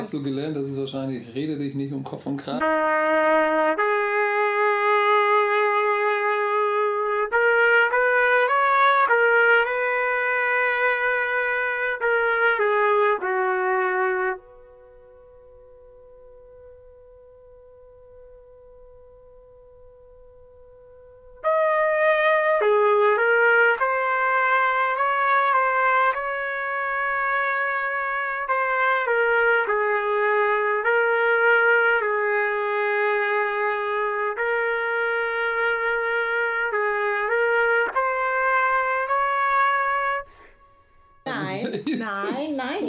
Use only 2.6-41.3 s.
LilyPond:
\new Staff \with { instrumentName = "trumpet" } { \time 4/4 \tempo 4 = 51 dis'4 gis'2. | ais'8 b'8 cis''8 ais'8 b'2 | ais'8 gis'8 fis'4 b'2~ | b'1 |
dis''4 gis'8 ais'8 c''4 cis''8 c''8 | cis''2 c''8 ais'8 gis'4 | ais'4 gis'2 ais'4~ | ais'4 gis'8 ais'8 c''4 cis''4 | }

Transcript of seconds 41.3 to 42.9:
Nein, nein, nein.